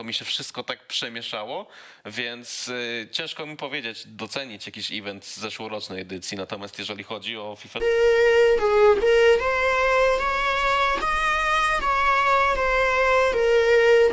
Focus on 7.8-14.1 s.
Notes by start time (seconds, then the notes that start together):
7.80 A#4
8.58 G#4
9.01 A#4
9.40 C5
10.19 C#5
11.01 D#5
11.80 C#5
12.56 C5
13.33 A#4